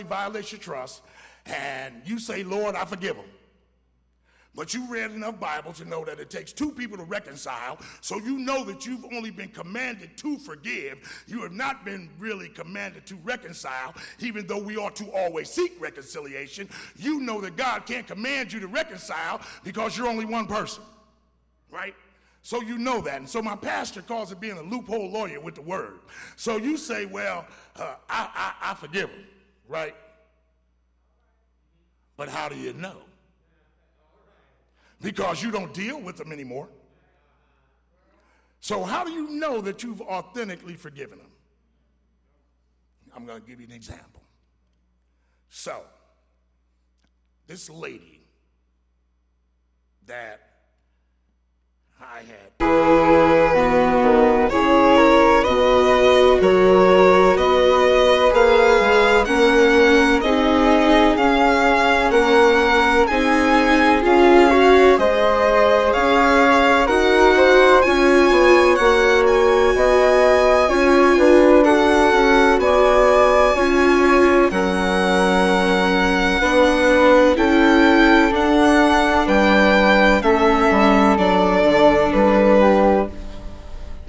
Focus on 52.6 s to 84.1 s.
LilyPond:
<<
  \new Staff \with { instrumentName = "violin" } { \time 4/4 \tempo 4 = 63 b'2 cis''4 dis''4 | cis''4 dis''4 f''4 fis''4 | dis''4 f''4 fis''4 gis''4 | f''4 dis''4 f''4 fis''4 |
gis''4 fis''8 gis''2~ gis''8 | fis''4 gis''2 fis''4~ | fis''2 g''4 fis''4 | g''4 e''4 d''4 b'4 | }
  \new Staff \with { instrumentName = "flute" } { \time 4/4 gis'4 fis'4 gis'8 ais'8 b'4 | ais'4 b'2 ais'4 | gis'2 ais'4 gis'4~ | gis'8 cis''8 c''4 cis''4 ais'8 c''8 |
cis''2 dis''4 cis''8 b'8 | a'4 d''4 cis''4 ais'4~ | ais'4 b'4 a'2 | b'4 a'2~ a'8 g'8 | }
  \new Staff \with { instrumentName = "viola" } { \time 4/4 e'4 b4 e'4 fis'4~ | fis'2 gis'4 cis'4 | dis'4 cis'2 dis'4 | f'8 fis'8 gis'2 fis'4 |
f'4 fis'2 f'4 | fis'2 f'4 cis'4~ | cis'4 d'4 e'4 d'4~ | d'4 cis'4 d'2 | }
  \new Staff \with { instrumentName = "bassoon" } { \time 4/4 e4. dis8 cis4 b,4 | fis4 b4 ais8 gis8 ais4 | c'4 cis'4 ais4 c'4 | cis'4 gis4 cis'4 dis'4 |
cis'8 b8 ais4 b4 cis'8 d'8~ | d'8 cis'8 b4 cis'4 fis4~ | fis4 b4 cis'4 d'4 | g4 a8 g8 fis8 d8 g4 | }
>>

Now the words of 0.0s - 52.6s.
violates your trust, and you say, Lord, I forgive them. But you read enough Bible to know that it takes two people to reconcile, so you know that you've only been commanded to forgive. You have not been really commanded to reconcile, even though we ought to always seek reconciliation. You know that God can't command you to reconcile because you're only one person, right? So you know that. And so my pastor calls it being a loophole lawyer with the word. So you say, well, uh, I, I, I forgive him, right? But how do you know? Because you don't deal with them anymore. So, how do you know that you've authentically forgiven them? I'm going to give you an example. So, this lady that I had